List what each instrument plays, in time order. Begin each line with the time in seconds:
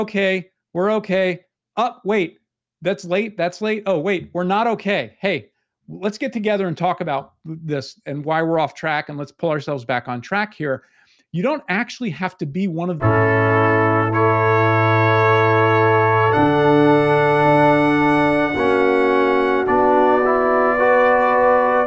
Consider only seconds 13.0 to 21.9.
13.00 tuba A2, trombone C#4, horn E4, trumpet A4
14.08 trombone E4, horn A4, trumpet C#5
16.31 tuba D3, trombone D4, trumpet F#5
17.44 tuba D4
18.54 tuba A#3, trombone C#4, horn F#4
19.66 tuba B3, trombone D4, trumpet D5
20.24 trombone E4
20.77 trombone F#4, horn B4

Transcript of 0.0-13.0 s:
okay we're okay. Up oh, wait that's late that's late. Oh wait we're not okay. Hey let's get together and talk about this and why we're off track and let's pull ourselves back on track here you don't actually have to be one of